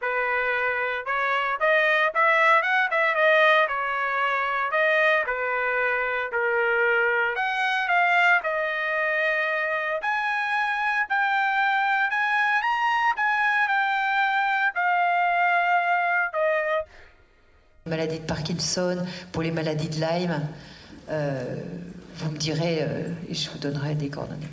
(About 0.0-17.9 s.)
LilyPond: \new Staff \with { instrumentName = "trumpet" } { \time 4/4 \tempo 4 = 114 b'2 cis''4 dis''4 | e''4 fis''8 e''8 dis''4 cis''4~ | cis''4 dis''4 b'2 | ais'2 fis''4 f''4 |
dis''2. gis''4~ | gis''4 g''2 gis''4 | ais''4 gis''4 g''2 | f''2. dis''4 | }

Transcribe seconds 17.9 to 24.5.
maladies de Parkinson, pour les maladies de Lyme, euh, vous me direz euh, et je vous donnerai des coordonnées.